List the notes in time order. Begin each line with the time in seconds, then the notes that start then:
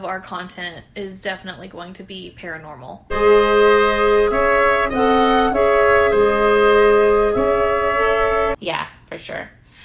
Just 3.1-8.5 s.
3.10 G#3 G#4 C5 D#5
4.29 C#4 C#5 E5
4.89 C4 A4 D#5 F#5
5.51 C#4 G#4 C#5 E5
6.10 G#3 C5 D#5
7.33 C#4 C#5 E5
7.95 A4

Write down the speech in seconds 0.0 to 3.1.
our content is definitely going to be paranormal.